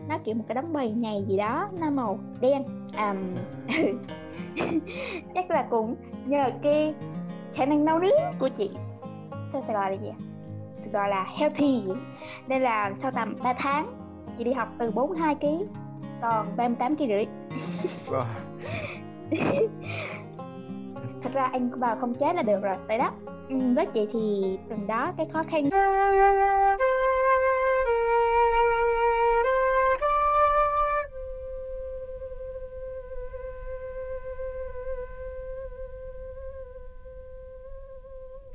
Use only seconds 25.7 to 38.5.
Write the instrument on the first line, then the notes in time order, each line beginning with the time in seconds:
flute
25.70 G4
26.78 C5
27.85 A#4
29.43 C5
30.00 D5
31.05 C5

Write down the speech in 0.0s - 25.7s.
Nó kiểu một cái đống bầy nhầy gì đó nó màu đen um, chắc là cũng nhờ cái khả năng nấu nướng của chị. Sao sẽ gọi là gì gọi là healthy nên là sau tầm 3 tháng chị đi học từ 42 kg còn 38 kg rưỡi. Wow. thật ra anh vào không chết là được rồi vậy đó. Ừ, với chị thì từng đó cái khó khăn